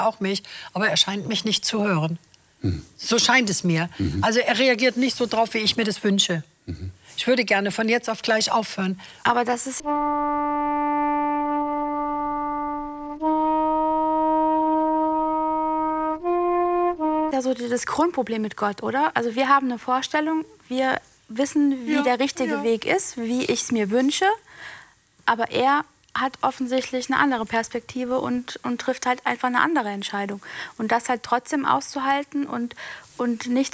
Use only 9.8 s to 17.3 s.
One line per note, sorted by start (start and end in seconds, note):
9.80 13.17 D4
13.17 16.17 D#4
16.19 16.94 F4
16.96 17.31 D#4